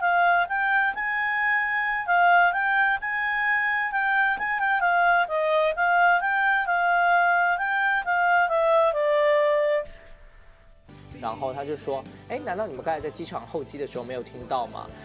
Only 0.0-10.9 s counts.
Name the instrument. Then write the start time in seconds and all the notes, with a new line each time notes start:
clarinet
0.00 F5
0.48 G5
0.94 G#5
2.06 F5
2.52 G5
3.01 G#5
3.91 G5
4.38 G#5
4.59 G5
4.80 F5
5.28 D#5
5.76 F5
6.20 G5
6.66 F5
7.57 G5
8.04 F5
8.48 E5
8.93 D5